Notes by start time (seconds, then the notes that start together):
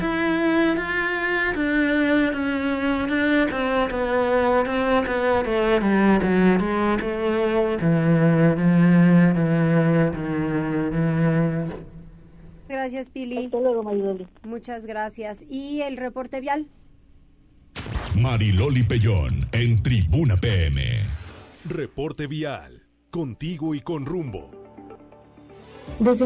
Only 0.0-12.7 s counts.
0.00 E4
0.76 F4
1.55 D4
2.33 C#4
3.09 D4
3.51 C4
3.90 B3
4.65 C4
5.06 B3
5.45 A3
5.81 G3
6.22 F#3
6.60 G#3
7.01 A3
7.81 E3
8.57 F3
9.34 E3
10.13 D#3
10.91 E3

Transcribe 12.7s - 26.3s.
gracias Pili. Hasta luego, Mariloli. Muchas gracias. ¿Y el reporte vial? Mariloli Pellón en Tribuna PM. Reporte vial contigo y con rumbo. Desde